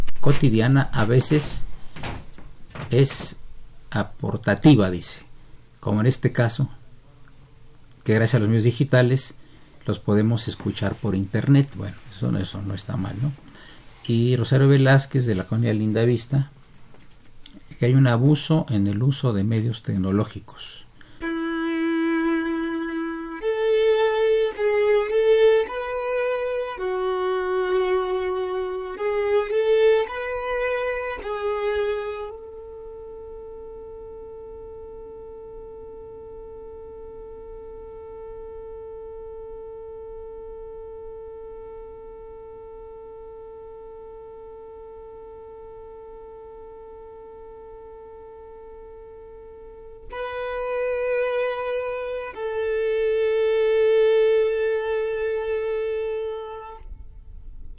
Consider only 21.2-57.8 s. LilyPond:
\new Staff \with { instrumentName = "violin" } { \time 4/4 \tempo 4 = 54 e'2 a'4 gis'8 a'8 | b'4 fis'2 gis'8 a'8 | b'4 gis'4 a'2~ | a'1~ |
a'1~ | a'1~ | a'2 b'2 | a'1 | }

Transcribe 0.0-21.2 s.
cotidiana a veces es aportativa, dice, como en este caso, que gracias a los medios digitales los podemos escuchar por internet. Bueno, eso, eso no está mal, ¿no? Y Rosario Velázquez de la colonia Linda Vista, que hay un abuso en el uso de medios tecnológicos